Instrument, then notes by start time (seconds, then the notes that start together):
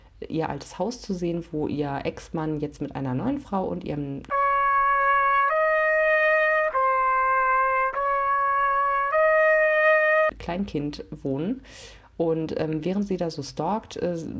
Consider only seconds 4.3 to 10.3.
trumpet
4.30 C#5
5.49 D#5
6.73 C5
7.94 C#5
9.11 D#5